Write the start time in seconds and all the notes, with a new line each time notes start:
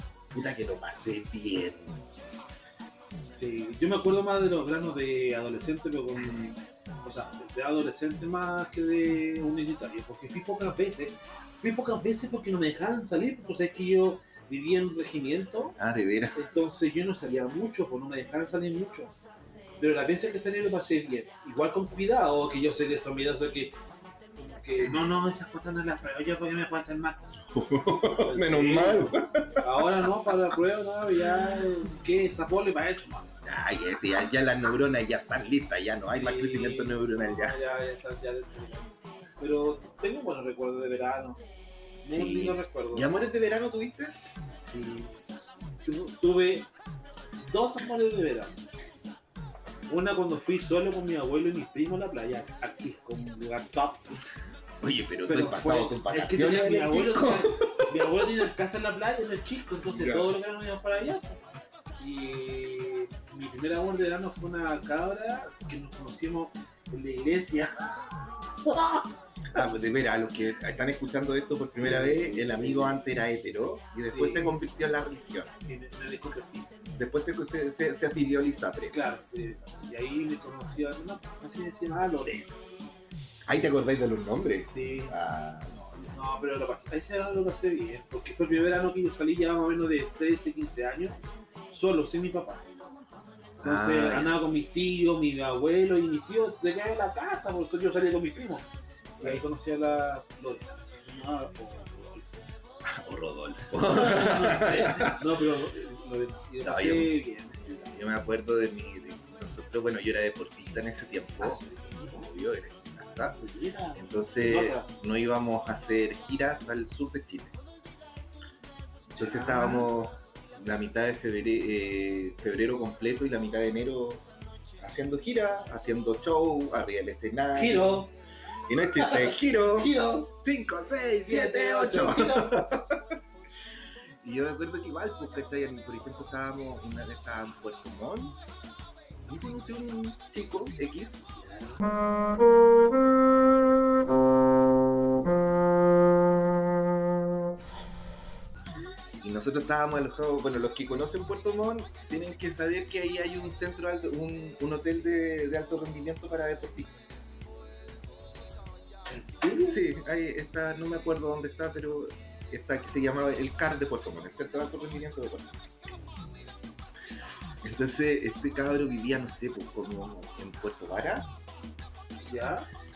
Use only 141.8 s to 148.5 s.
141.80 G#3
142.37 A#3
142.90 C4
144.06 C3
145.24 F3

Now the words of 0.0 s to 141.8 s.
Puta que lo pasé bien. Sí, yo me acuerdo más de los veranos de adolescente, pero con. O sea, de adolescente más que de universitario, porque fui pocas veces. Fui pocas veces porque no me dejaban salir, porque sabes que yo vivía en un regimiento, Ah, de veras. entonces yo no salía mucho, pues no me dejaban salir mucho. Pero las veces que salí lo pasé bien. Igual con cuidado, que yo soy de esos miedosos que. que no, no, esas cosas no las pruebo yo porque me pueden hacer mal. Menos Sí. mal. Ahora no, para la prueba, no, ya. ¿Qué? Esa pole para hecho, man. Ay, ese, ya, ya las neuronas ya están listas, ya no hay más crecimiento neuronal ya. Ya, ya, está, ya. Pero tengo buenos recuerdos de verano. Muy Sí. lindos recuerdos. ¿Y amores de verano tuviste? Sí. Tu- Tuve dos amores de verano. Una cuando fui solo con mi abuelo y mis primos a la playa, aquí con un lugar top. Oye, pero, Pero tú has pasado tus es que vacaciones tenía- en mi, el abuelo tenía, mi abuelo tenía casa en la playa, en el Chisco, entonces Ya. todos los veranos íbamos para allá. Y mi primer amor de verano fue una cabra que nos conocimos en la iglesia. Ah, pues de veras, los que están escuchando esto por primera vez, el amigo antes era hetero y después Sí. se convirtió en la religión. Sí, me. Después se, se, se- se afilió a Lisapre. Claro, sí. y ahí me conocí a una, así se llamaba Lorena. Ahí te acordáis de los nombres. Sí. Ah, no. No, pero lo pasé, ese verano lo pasé bien, porque fue el primer verano que yo salí ya más o menos de 13, 15 años, solo, sin mi papá. Entonces Ah, andaba con mis tíos, mi abuelo y mis tíos se en la casa, por eso yo salía con mis primos. Y ahí conocí a la llamaba, o- O Rodolfo. o- no sé, no, pero y lo No, yo- bien. Yo me acuerdo de mi. de nosotros, bueno, yo era deportista en ese tiempo. Ah, sí. Obvio, era gimnasta. Mira, Entonces no íbamos a hacer giras al sur de Chile. Entonces Ya. estábamos la mitad de febrero, eh, febrero completo y la mitad de enero haciendo gira, haciendo show, arriba del escenario. Giro, Y no es giro. giro, 5, 6, 7, 8. giro. Y yo me acuerdo que igual, pues, ¿cachai? Por ejemplo, estábamos, una vez estábamos en Puerto Montt y conocí a un chico X